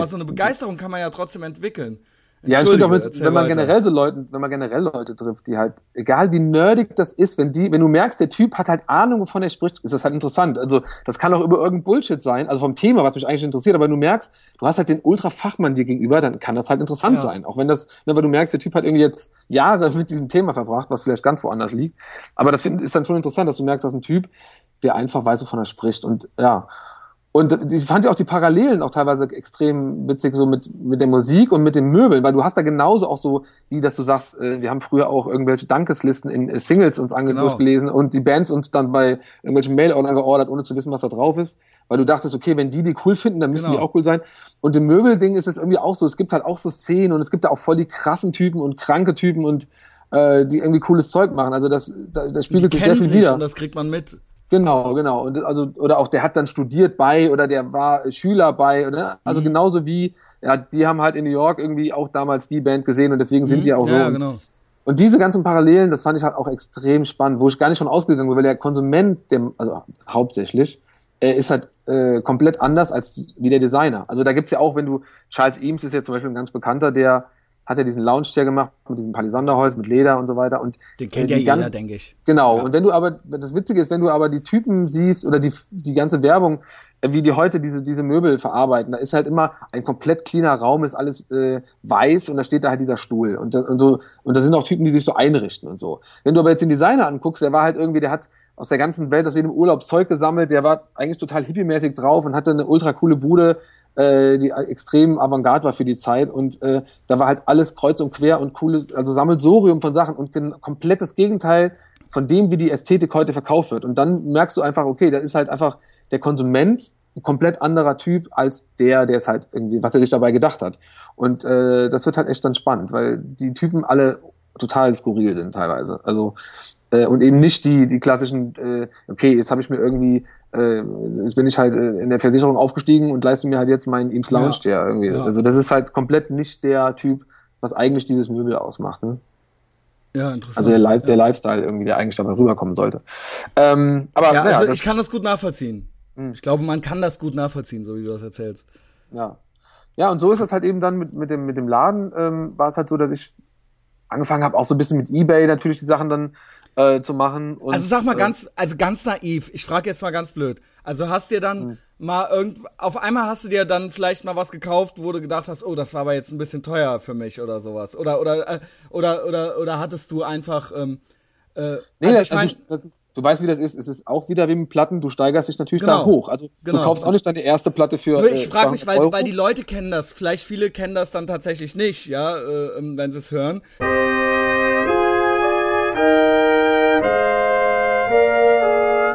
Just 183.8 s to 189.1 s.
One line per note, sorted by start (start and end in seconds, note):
183.80 184.86 C4
183.80 184.86 G4
183.80 185.41 C5
183.80 184.86 D#5
184.86 185.94 F4
184.86 185.94 G#4
184.86 185.94 G#5
185.41 185.95 D5
185.94 187.01 D#4
185.94 187.01 A#4
185.94 188.09 D#5
185.94 187.01 G5
187.01 188.06 G#3
187.01 188.08 C5
187.01 189.15 F5
188.06 189.13 A#3
188.06 188.61 A#4
188.06 189.15 D5
188.61 189.15 G#4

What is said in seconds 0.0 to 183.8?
Aber so eine Begeisterung kann man ja trotzdem entwickeln. Ja, stimmt auch, wenn man generell so Leute, wenn man generell Leute trifft, die halt, egal wie nerdig das ist, wenn die, wenn du merkst, der Typ hat halt Ahnung, wovon er spricht, ist das halt interessant. Also, das kann auch über irgendein Bullshit sein, also vom Thema, was mich eigentlich interessiert, aber wenn du merkst, du hast halt den Ultra-Fachmann dir gegenüber, dann kann das halt interessant ja. sein. Auch wenn das, ne, weil du merkst, der Typ hat irgendwie jetzt Jahre mit diesem Thema verbracht, was vielleicht ganz woanders liegt. Aber das ist dann schon interessant, dass du merkst, dass ein Typ, der einfach weiß, wovon er spricht und, ja. Und ich fand ja auch die Parallelen auch teilweise extrem witzig, so mit, mit der Musik und mit den Möbeln, weil du hast da genauso auch so, wie dass du sagst, äh, wir haben früher auch irgendwelche Dankeslisten in äh, Singles uns ange genau. durchgelesen und die Bands uns dann bei irgendwelchen Mail-Ordern geordert, ohne zu wissen, was da drauf ist, weil du dachtest, okay, wenn die die cool finden, dann müssen genau. die auch cool sein. Und im Möbelding ist es irgendwie auch so, es gibt halt auch so Szenen und es gibt da auch voll die krassen Typen und kranke Typen und äh, die irgendwie cooles Zeug machen. Also das, da, das spiegelt sich sehr viel wieder. Und das kriegt man mit. Genau, genau. Und also, oder auch der hat dann studiert bei oder der war Schüler bei, oder? Also mhm. genauso wie, ja, die haben halt in New York irgendwie auch damals die Band gesehen und deswegen sind mhm. die auch so. Ja, genau. Und diese ganzen Parallelen, das fand ich halt auch extrem spannend, wo ich gar nicht von ausgegangen bin, weil der Konsument, dem, also hauptsächlich, er ist halt äh, komplett anders als wie der Designer. Also da gibt's ja auch, wenn du, Charles Eames ist ja zum Beispiel ein ganz bekannter, der hat er diesen Lounge-Chair gemacht mit diesem Palisanderholz, mit Leder und so weiter. Und Den kennt äh, ja jeder, ganz, denke ich. Genau. Ja. Und wenn du aber, das Witzige ist, wenn du aber die Typen siehst oder die, die ganze Werbung, äh, wie die heute diese, diese Möbel verarbeiten, da ist halt immer ein komplett cleaner Raum, ist alles äh, weiß und da steht da halt dieser Stuhl. Und, und, so, und da sind auch Typen, die sich so einrichten und so. Wenn du aber jetzt den Designer anguckst, der war halt irgendwie, der hat aus der ganzen Welt, aus jedem Urlaub Zeug gesammelt, der war eigentlich total hippie-mäßig drauf und hatte eine ultra coole Bude, äh, die extrem avantgarde war für die Zeit und äh, da war halt alles kreuz und quer und cooles, also Sammelsorium von Sachen und komplettes Gegenteil von dem, wie die Ästhetik heute verkauft wird. Und dann merkst du einfach, okay, da ist halt einfach der Konsument ein komplett anderer Typ als der, der es halt irgendwie, was er sich dabei gedacht hat. Und äh, das wird halt echt dann spannend, weil die Typen alle total skurril sind teilweise. Also äh, und eben nicht die die klassischen, äh, okay, jetzt habe ich mir irgendwie äh, jetzt bin ich halt äh, in der Versicherung aufgestiegen und leiste mir halt jetzt meinen Eames Lounge Chair irgendwie. Ja. Also das ist halt komplett nicht der Typ, was eigentlich dieses Möbel ausmacht. Ne? Ja, interessant. Also der, Li der Lifestyle irgendwie, der eigentlich dabei rüberkommen sollte. Ähm, aber ja, also ich kann das gut nachvollziehen. Hm. Ich glaube, man kann das gut nachvollziehen, so wie du das erzählst. Ja. Ja, und so ist es halt eben dann mit, mit, dem, mit dem Laden, ähm, war es halt so, dass ich angefangen habe, auch so ein bisschen mit Ebay natürlich die Sachen dann äh, zu machen. Und, also sag mal äh, ganz, also ganz naiv. Ich frage jetzt mal ganz blöd. Also hast dir dann hm. mal irgend, auf einmal hast du dir dann vielleicht mal was gekauft, wo du gedacht hast, oh, das war aber jetzt ein bisschen teuer für mich oder sowas. Oder oder äh, oder oder oder hattest du einfach ähm, äh, nee, also ich mein, du, ist, du, weißt, wie das ist. Es ist auch wieder wie mit Platten. Du steigerst dich natürlich genau, da hoch. Also genau. du kaufst auch nicht deine erste Platte für. Nur ich frage mich, weil, weil die Leute kennen das. Vielleicht viele kennen das dann tatsächlich nicht, ja, äh, ähm, wenn sie es hören.